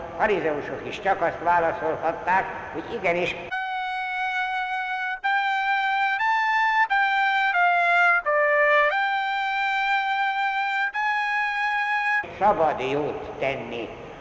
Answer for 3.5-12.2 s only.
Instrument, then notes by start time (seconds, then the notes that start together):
trumpet
3.50 F#5
5.23 G5
6.19 A5
6.89 G5
7.53 F5
8.25 D5
8.90 G5
10.93 G#5